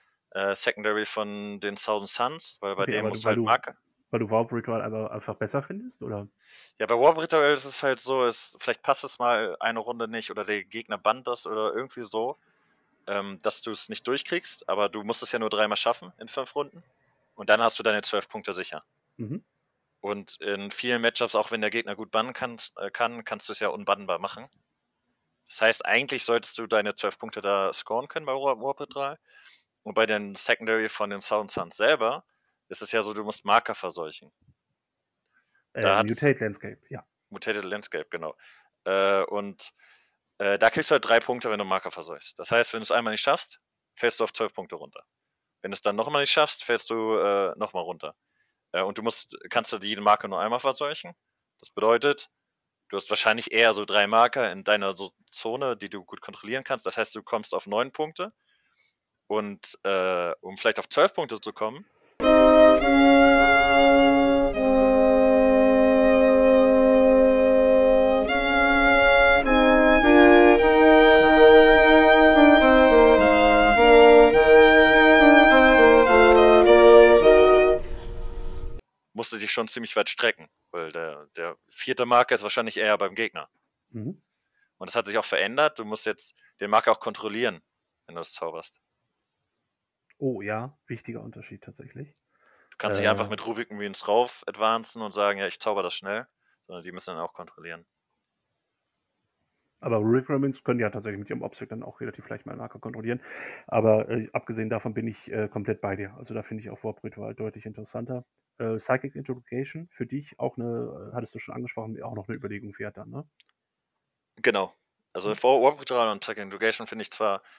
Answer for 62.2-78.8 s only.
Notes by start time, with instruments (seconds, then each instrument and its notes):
62.20 bassoon C4, horn D#4, viola G#4, violin D#5
62.80 horn C#4, bassoon C#4, violin F5
63.37 bassoon C#3
64.52 bassoon G#3, horn C4, violin D#5
68.27 bassoon C#4, horn C#4, violin F5
69.43 bassoon C4, horn D#4, violin G#5
70.01 bassoon D4, horn F4, viola A#4
70.58 horn D#4, bassoon D#4, violin G5
71.20 bassoon D#3
71.74 bassoon D#4
72.34 bassoon D4
72.60 bassoon C4, viola C5
72.89 bassoon A#3
73.18 bassoon G#3, violin F5
73.75 bassoon A#3, horn D4, viola A#4
74.32 bassoon D#3, horn D#4, violin G5
74.91 bassoon D#4
75.19 bassoon D4
75.49 bassoon C4, viola C5
75.76 bassoon A#3
76.05 bassoon A3, horn F4, violin F5
76.35 violin D#5
76.62 bassoon A#3, viola A#4, violin D5
77.19 bassoon D#3, horn F#4, violin D#5